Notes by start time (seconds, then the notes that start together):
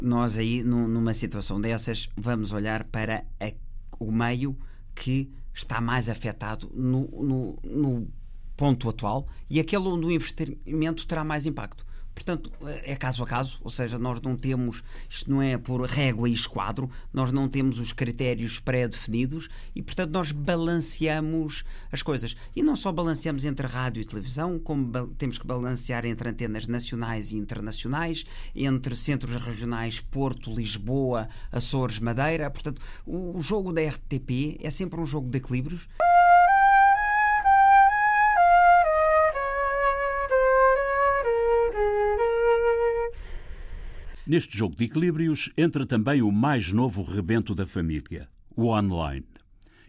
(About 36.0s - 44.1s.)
36.00 F5
36.47 G5
36.94 G#5
37.44 G5
37.88 G#5
38.36 F5
38.83 D#5
39.33 C#5
40.30 C5
40.75 C#5
41.23 A#4
41.73 G#4
42.17 A#4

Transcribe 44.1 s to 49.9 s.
Neste jogo de equilíbrios entra também o mais novo rebento da família, o online.